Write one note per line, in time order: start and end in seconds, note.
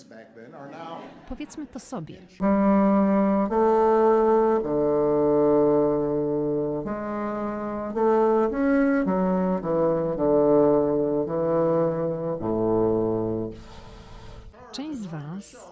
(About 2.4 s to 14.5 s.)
2.40 3.49 G3
3.49 4.60 A3
4.63 6.84 D3
6.84 7.94 G#3
7.94 8.50 A3
8.50 9.05 C#4
9.05 9.61 F#3
9.61 10.16 E3
10.16 11.25 D3
11.25 12.36 E3
12.39 13.50 A2